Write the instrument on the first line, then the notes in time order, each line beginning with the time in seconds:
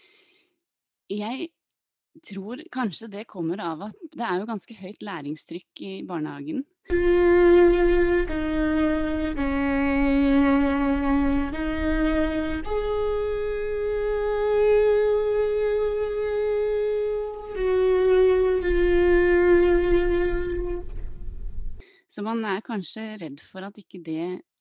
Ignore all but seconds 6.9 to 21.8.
viola
6.90 F4
8.28 D#4
9.35 C#4
11.52 D#4
12.64 G#4
17.55 F#4
18.61 F4